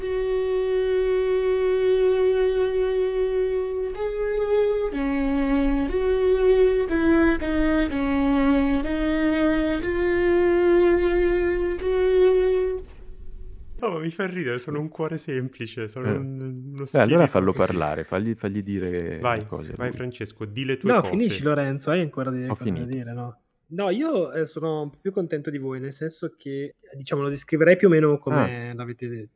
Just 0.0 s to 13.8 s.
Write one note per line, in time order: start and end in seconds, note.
0.00 3.93 F#4
3.95 4.92 G#4
4.92 5.89 C#4
5.89 6.87 F#4
6.89 7.38 E4
7.40 7.90 D#4
7.90 8.83 C#4
8.83 9.81 D#4
9.81 11.78 F4
11.80 12.78 F#4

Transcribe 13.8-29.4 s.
Oh, mi fa ridere, sono un cuore semplice, sono eh. un, uno Beh, allora fallo parlare, fagli, fagli dire vai, cose. Vai Francesco, di le tue no, cose. No, finisci Lorenzo, hai ancora delle Ho cose finito. da dire, no? No, io eh, sono un po' più contento di voi, nel senso che, diciamo, lo descriverei più o meno come ah, l'avete detto.